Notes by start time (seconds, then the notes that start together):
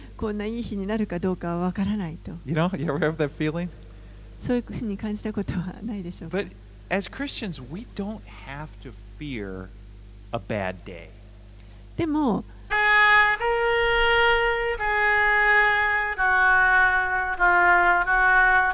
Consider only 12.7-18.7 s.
12.70 G#4
13.39 A#4
14.78 G#4
16.16 F#4
17.37 F4
18.04 F#4